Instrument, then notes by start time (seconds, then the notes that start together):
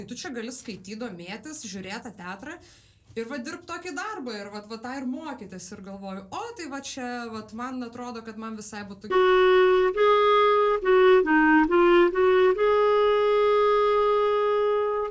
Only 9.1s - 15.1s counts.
clarinet
9.10 F#4
9.94 G#4
10.81 F#4
11.22 D#4
11.68 F4
12.11 F#4
12.54 G#4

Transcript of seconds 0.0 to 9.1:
tu čia gali skaityti, domėtis, žiūrėti teatrą. Ir va dirb tokį darbą ir va, va tą ir mokytis ir galvoju, o tai va čia, va man atrodo, kad man visai būtų